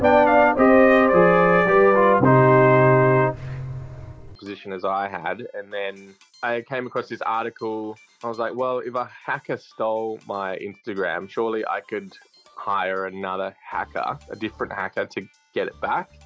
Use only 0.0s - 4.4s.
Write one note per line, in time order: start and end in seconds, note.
0.00 0.56 B3
0.00 0.57 D4
0.00 0.55 D5
0.00 0.26 G5
0.26 0.54 F5
0.55 1.13 C4
0.55 1.12 G4
0.55 1.66 C5
0.55 1.08 D#5
1.08 1.65 F3
1.08 1.66 G#4
1.08 2.19 D5
1.65 2.20 G3
1.65 1.94 G4
1.65 2.22 B4
1.94 2.22 F4
2.20 3.31 C3
2.20 3.35 D#4
2.20 3.34 G4
2.20 3.35 C5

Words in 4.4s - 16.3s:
position as I had. And then I came across this article. I was like, well, if a hacker stole my Instagram, surely I could hire another hacker, a different hacker to get it back.